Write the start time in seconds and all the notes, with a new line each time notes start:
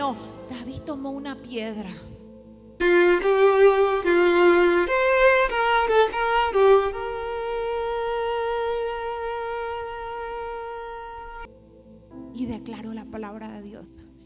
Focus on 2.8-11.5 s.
2.80 F4
3.22 G4
4.04 F4
4.87 C5
5.49 A#4
5.88 A4
6.12 A#4
6.52 G4
6.92 A#4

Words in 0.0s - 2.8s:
No, David tomó una piedra